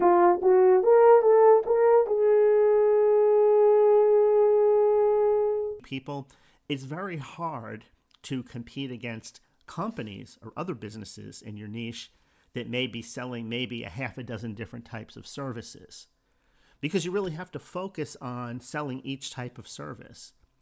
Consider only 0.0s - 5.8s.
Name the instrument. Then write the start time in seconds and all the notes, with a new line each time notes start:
horn
0.00 F4
0.42 F#4
0.83 A#4
1.22 A4
1.66 A#4
2.07 G#4